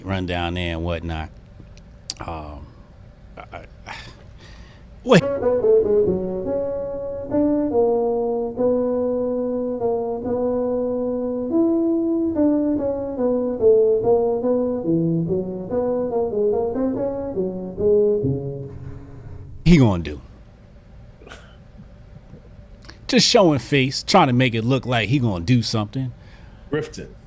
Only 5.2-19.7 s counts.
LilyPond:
\new Staff \with { instrumentName = "tuba" } { \time 4/4 \tempo 4 = 143 cis'8 b8 a8 gis8 fis4 cis'4~ | cis'4 d'4 ais2 | b2. ais4 | b2. e'4~ |
e'4 d'4 cis'4 b4 | a4 ais4 b4 e4 | fis4 b4 ais8 gis8 ais8 c'8 | cis'4 fis4 gis4 cis4 | }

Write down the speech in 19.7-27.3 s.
he gonna do? Just showing face, trying to make it look like he gonna do something. Grifton.